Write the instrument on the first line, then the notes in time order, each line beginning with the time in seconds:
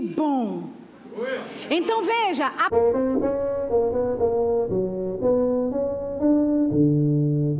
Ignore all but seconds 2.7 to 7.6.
tuba
2.71 A#3
2.93 C4
3.21 C#4
3.70 A#3
3.92 B3
4.19 A#3
4.69 F#3
5.21 B3
5.71 C#4
6.20 D4
6.70 D3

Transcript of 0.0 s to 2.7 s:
bom. Então veja, a